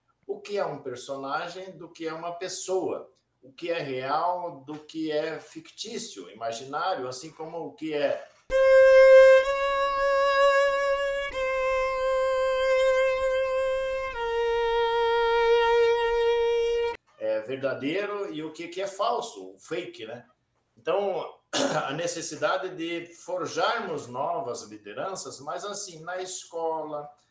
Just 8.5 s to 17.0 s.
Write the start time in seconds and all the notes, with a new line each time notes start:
8.50 C5
9.43 C#5
11.32 C5
14.13 A#4